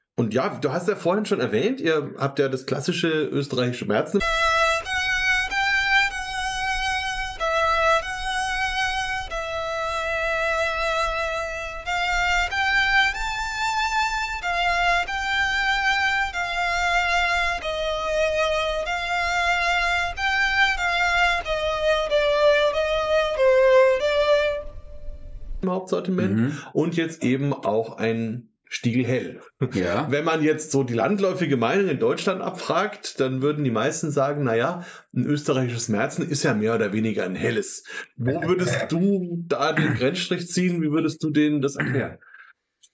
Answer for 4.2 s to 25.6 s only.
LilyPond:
\new Staff \with { instrumentName = "violin" } { \time 4/4 \tempo 4 = 94 e''4 fis''4 g''4 fis''4~ | fis''4 e''4 fis''2 | e''1 | f''4 g''4 a''2 |
f''4 g''2 f''4~ | f''4 dis''2 f''4~ | f''4 g''4 f''4 dis''4 | d''4 dis''4 c''4 d''4 | }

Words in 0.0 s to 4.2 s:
Und ja, du hast ja vorhin schon erwähnt, ihr habt ja das klassische österreichische Märzen